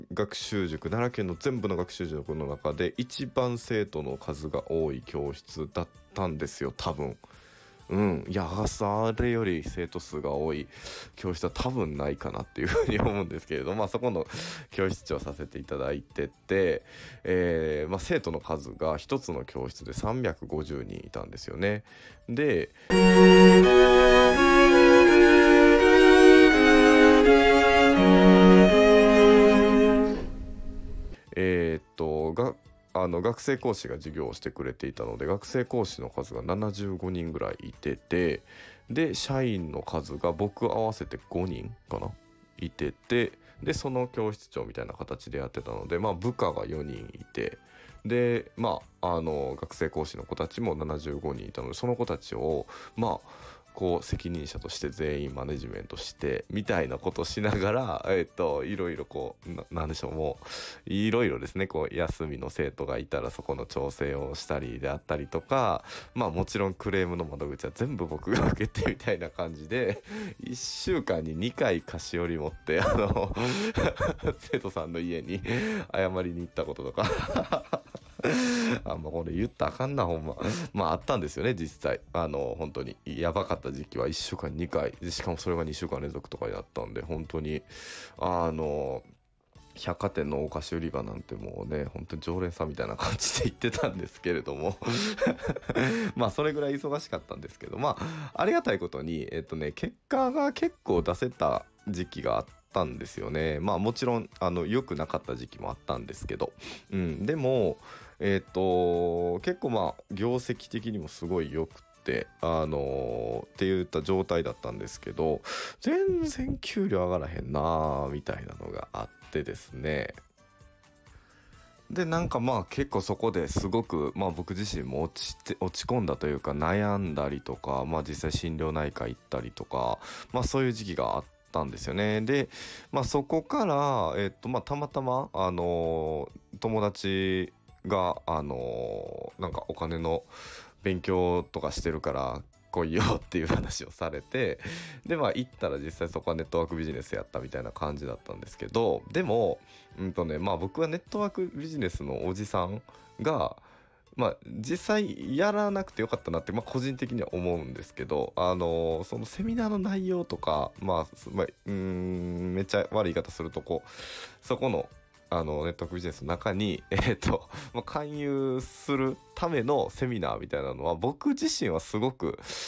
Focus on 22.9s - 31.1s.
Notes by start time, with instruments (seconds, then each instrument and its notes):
22.90 cello F#3, viola F#4, violin A#4 A#5
23.62 cello B3, violin D#5 G#5
24.34 cello C#4, viola F4, violin C#5
24.71 violin B4
25.06 cello D4, violin A#4
25.77 cello D#4, viola F#4, violin F#5
26.51 cello C4, viola D#4, violin G#4
27.24 viola C#4, cello C#4, violin F5
27.95 cello F#3, violin A#4 D#5
28.69 cello G#3, viola C4, violin G#4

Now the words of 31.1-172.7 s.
えー、っとが あの学生講師が授業をしてくれていたので学生講師の数が75人ぐらいいてて で社員の数が僕合わせて5人かな いてて でその教室長みたいな形でやってたのでまあ部下が4人いて でまああの学生講師の子たちも75人いたのでその子たちをまあこう責任者として全員マネジメントしてみたいなことしながら、 えっ、といろいろこうなんでしょうも ういろいろですねこう休みの生徒がいたらそこの調整をしたりであったりとかまあもちろんクレームの窓口は全部僕が受けてみたいな感じで 1週間に2回菓子折り持ってあの 生徒さんの家に謝りに行ったこととか。あんまこれ言ったらあかんなほんま。まああったんですよね実際。あの本当に。やばかった時期は1週間2回。しかもそれが2週間連続とかやったんで本当に。あの百貨店のお菓子売り場なんてもうねほんと常連さんみたいな感じで行ってたんですけれども。まあそれぐらい忙しかったんですけど。まあありがたいことにえっとね結果が結構出せた時期があってたんですよね。まあもちろんあの良くなかった時期もあったんですけど。うん。でもえっ、と結構まあ業績的にもすごい良くてあのー、って言った状態だったんですけど全然給料上がらへんなーみたいなのがあってですね。でなんかまあ結構そこですごくまあ僕自身も落ちて落ち込んだというか悩んだりとかまあ実際心療内科行ったりとかまあそういう時期があってたんですよね。でまあそこからえっとまあたまたまあの、友達があの、なんかお金の勉強とかしてるから来いよっていう話をされてでまあ行ったら実際そこはネットワークビジネスやったみたいな感じだったんですけどでもうんとねまあ僕はネットワークビジネスのおじさんがまあ実際やらなくてよかったなって、まあ、個人的には思うんですけどあのそのセミナーの内容とかまあ、まあ、うんめっちゃ悪い言い方するとこうそこのあのネットビジネスの中に、 えーとまあ、勧誘するためのセミナーみたいなのは僕自身はすごく